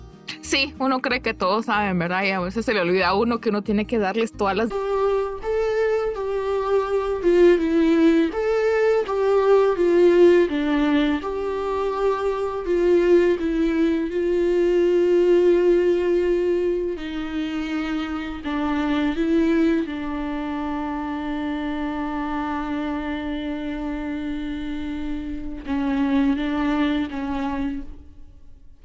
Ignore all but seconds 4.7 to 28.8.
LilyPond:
\new Staff \with { instrumentName = "viola" } { \time 4/4 \tempo 4 = 83 g'4 a'4 g'4. f'8 | e'4 a'4 g'4 f'4 | d'4 g'2 f'4 | e'4 f'2.~ |
f'4 dis'2 d'4 | e'4 d'2.~ | d'1~ | d'4 cis'4 d'4 cis'4 | }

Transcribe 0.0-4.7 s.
Sí, uno cree que todos saben, ¿verdad? Y a veces se le olvida a uno que uno tiene que darles todas las